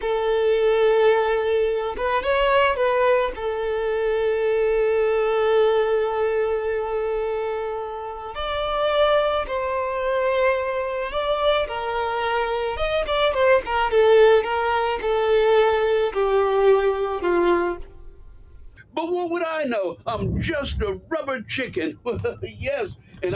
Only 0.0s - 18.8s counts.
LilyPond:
\new Staff \with { instrumentName = "violin" } { \time 4/4 \tempo 4 = 108 a'2.~ a'8 b'8 | cis''4 b'4 a'2~ | a'1~ | a'2. d''4~ |
d''4 c''2. | d''4 ais'2 dis''8 d''8 | c''8 ais'8 a'4 ais'4 a'4~ | a'4 g'2 f'4 | }